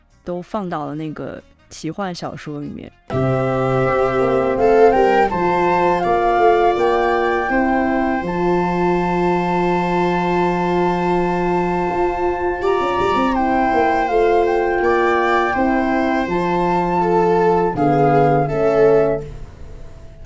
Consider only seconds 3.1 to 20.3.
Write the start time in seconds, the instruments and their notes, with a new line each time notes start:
3.10 tuba C3, horn C4, viola G4, flute E5
3.86 tuba C4
4.20 tuba A#3
4.57 tuba A3, viola A4, flute F5
4.91 tuba G3, viola A#4, flute G5
5.29 tuba F3, horn F4, viola C5, flute A5
5.99 tuba A#3, viola D5, flute F5
6.38 tuba A3
6.76 tuba A#3, flute G5
7.48 tuba C4, horn E4, viola C5
8.21 tuba F3, horn F4, flute A5
11.89 tuba F4
12.61 tuba G4, viola D5, flute A#5
12.80 tuba C#4
12.99 tuba G3
13.14 tuba C4
13.32 horn E4, viola C5, flute G5
13.73 tuba A#3
14.07 tuba A3, horn F4, flute F5
14.45 flute G5
14.80 tuba A#3, viola D5
15.53 tuba C4, horn E4, viola C5
16.26 tuba F3, horn F4, flute A5
17.00 viola A4
17.74 tuba D3, horn B3, viola G#4, flute F5
18.47 tuba A3, horn C#4, viola A4, flute E5